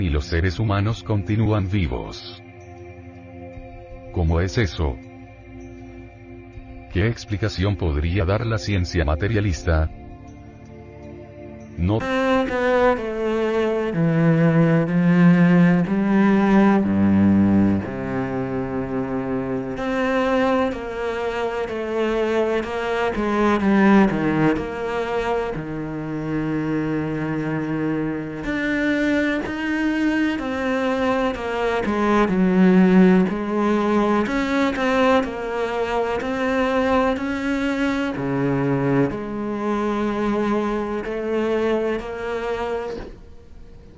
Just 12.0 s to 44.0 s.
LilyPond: \new Staff \with { instrumentName = "cello" } { \time 4/4 \tempo 4 = 62 c'8 b8 a4 e4 f4 | g4 g,4 c2 | c'4 ais4 a4 ais8 gis8 | g8 dis8 ais4 dis2~ |
dis4 d'4 dis'4 c'4 | ais8 gis8 fis4 gis4 cis'8 c'8 | ais4 c'4 cis'4 cis4 | gis2 a4 ais4 | }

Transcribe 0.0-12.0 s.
y los seres humanos continúan vivos. ¿Cómo es eso? ¿Qué explicación podría dar la ciencia materialista? No